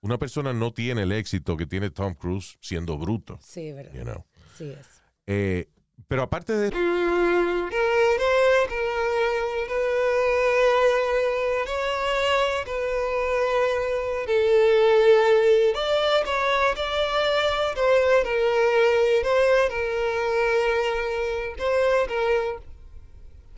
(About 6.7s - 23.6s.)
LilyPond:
\new Staff \with { instrumentName = "violin" } { \time 4/4 \tempo 4 = 121 f'2 ais'4 c''4 | ais'2 b'2~ | b'2 cis''2 | b'2.~ b'16 a'8.~ |
a'2~ a'16 d''4 cis''8.~ | cis''16 d''2 c''4 ais'8.~ | ais'4~ ais'16 c''4 ais'4.~ ais'16~ | ais'2 c''4 ais'4 | }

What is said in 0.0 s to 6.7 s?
una persona no tiene el éxito que tiene Tom Cruise siendo bruto, sí, ¿verdad? you know. Sí es. Eh, pero aparte de